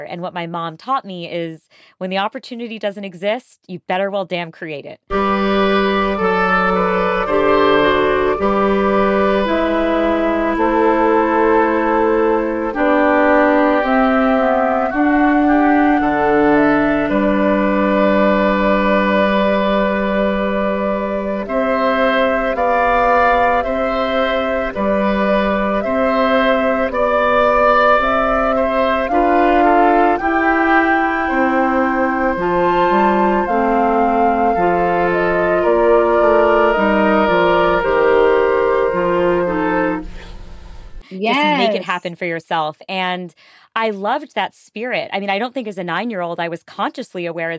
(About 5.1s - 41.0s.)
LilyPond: <<
  \new Staff \with { instrumentName = "flute" } { \time 4/4 \tempo 4 = 55 d''1 | e''4 c''2 d''4 | e''4 fis''4. e''8 d''4~ | d''2. e''4 |
f''4 e''4 d''4 e''4 | d''4 e''4 f''4 g''4~ | g''4 a''4 f''4. dis''8 | d''4 dis''8 d''8 c''2 | }
  \new Staff \with { instrumentName = "oboe" } { \time 4/4 b'4 a'8 b'8 c''4 b'4~ | b'4 a'2 g'4~ | g'4 fis'8 g'8 a'4 b'4~ | b'2. c''4 |
d''4 c''4 b'4 c''4 | d''4. c''8 b'8 a'8 g'4 | c''2. a'4 | ais'2.~ ais'8 a'8 | }
  \new Staff \with { instrumentName = "clarinet" } { \time 4/4 g'4 a'4 g'8 fis'8 g'4 | e'2. d'4 | c'8 b8 d'2.~ | d'4 g'2.~ |
g'1~ | g'2 f'4 e'4~ | e'4 f'4 c'4 f'4~ | f'4 dis'8 f'8 g'4 f'8 dis'8 | }
  \new Staff \with { instrumentName = "bassoon" } { \time 4/4 g4 fis4 d4 g4 | gis4 a2 b4 | c'4 d'4 d4 g4~ | g2. c'4 |
b4 c'4 g4 c'4 | b4 c'4 d'4 e'4 | c'4 f8 g8 a4 f4 | ais8 a8 g8 f8 dis4 f4 | }
>>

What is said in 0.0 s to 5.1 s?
And what my mom taught me is when the opportunity doesn't exist, you better well damn create it.